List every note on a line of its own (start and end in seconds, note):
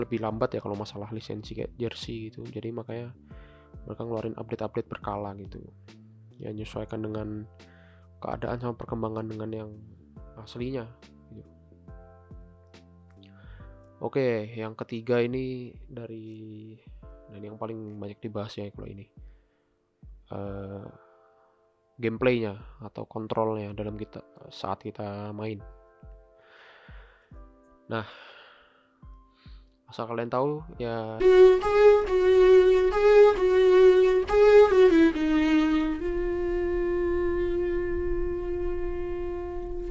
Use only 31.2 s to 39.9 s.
31.20 31.60 F#4
31.61 32.05 G#4
32.07 32.91 F#4
32.91 33.35 G#4
33.36 34.23 F#4
34.28 34.71 G#4
34.71 34.90 F#4
34.90 35.12 E4
35.14 35.99 D#4
35.99 39.90 F4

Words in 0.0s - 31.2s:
lebih lambat ya kalau masalah lisensi kayak jersey gitu jadi makanya mereka ngeluarin update-update berkala gitu ya menyesuaikan dengan keadaan sama perkembangan dengan yang aslinya Oke, yang ketiga ini dari dan yang paling banyak dibahas ya kalau ini. uh, gameplaynya atau kontrolnya dalam kita saat kita main. Nah, asal kalian tahu ya